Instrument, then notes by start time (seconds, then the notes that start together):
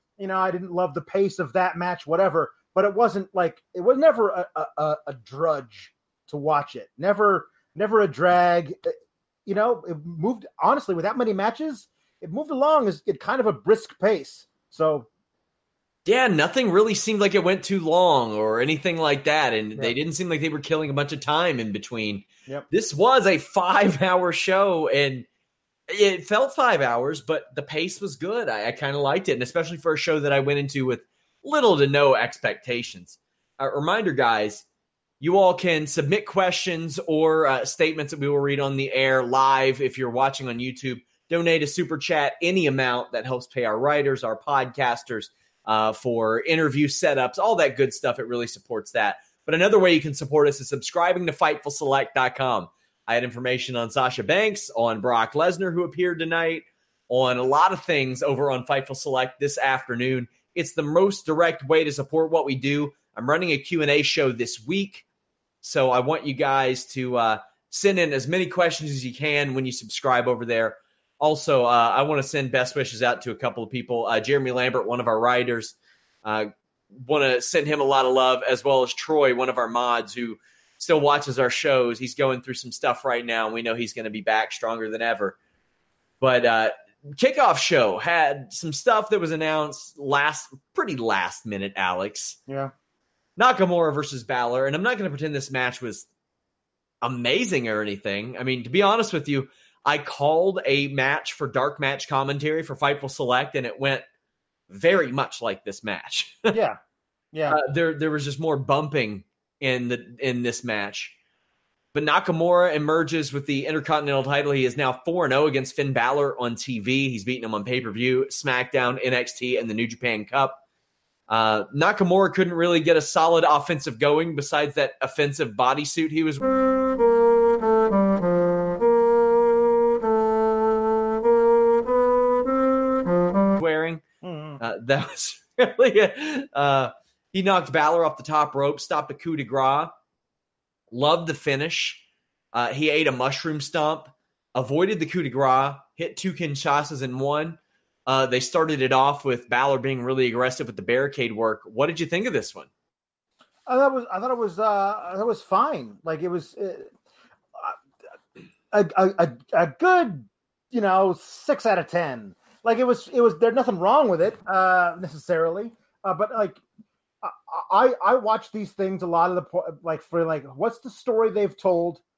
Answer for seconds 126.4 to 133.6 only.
bassoon
126.40 C4
126.97 A#3
127.60 A3
127.90 G3
128.20 F3
128.79 A#3
130.01 A3
131.22 A#3
131.85 B3
132.44 C4
133.05 F3
133.32 G3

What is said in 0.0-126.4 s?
you know I didn't love the pace of that match whatever. But it wasn't like it was never a, a, a, drudge to watch it. Never never a drag you know, it moved honestly with that many matches, it moved along as at kind of a brisk pace. So Yeah, nothing really seemed like it went too long or anything like that. And Yeah. they didn't seem like they were killing a bunch of time in between. Yep. This was a five hour show and it felt five hours, but the pace was good. I, I kind of liked it. And especially for a show that I went into with little to no expectations. A reminder, guys, you all can submit questions or uh, statements that we will read on the air live if you're watching on YouTube. Donate a super chat, any amount that helps pay our writers, our podcasters, uh, for interview setups, all that good stuff. It really supports that. But another way you can support us is subscribing to FightfulSelect.com. I had information on Sasha Banks, on Brock Lesnar, who appeared tonight, on a lot of things over on Fightful Select this afternoon. It's the most direct way to support what we do. I'm running a Q&A show this week, so I want you guys to uh, send in as many questions as you can when you subscribe over there. Also, uh, I want to send best wishes out to a couple of people. Uh, Jeremy Lambert, one of our writers, uh, want to send him a lot of love, as well as Troy, one of our mods who still watches our shows. He's going through some stuff right now, and we know he's going to be back stronger than ever. But uh, kickoff show had some stuff that was announced last, pretty last minute. Alex yeah, Nakamura versus Balor, and I'm not going to pretend this match was amazing or anything. I mean, to be honest with you, I called a match for dark match commentary for Fightful Select, and it went very much like this match. yeah, yeah. Uh, there there was just more bumping in the in this match. But Nakamura emerges with the Intercontinental title. He is now 4 0 against Finn Balor on TV. He's beaten him on pay per view, SmackDown, NXT, and the New Japan Cup. Uh, Nakamura couldn't really get a solid offensive going besides that offensive bodysuit he was